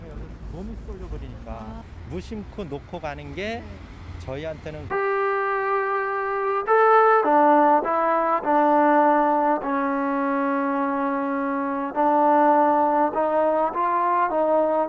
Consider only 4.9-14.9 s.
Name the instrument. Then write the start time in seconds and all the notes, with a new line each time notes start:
trombone
4.90 G4
6.66 A4
7.24 D4
7.84 E4
8.43 D4
9.62 C#4
11.94 D4
13.14 D#4
13.73 F4
14.30 D#4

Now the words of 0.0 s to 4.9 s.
걸리면 여기 몸이 쏠려 버리니까 아. 무심코 놓고 가는 게 저희한테는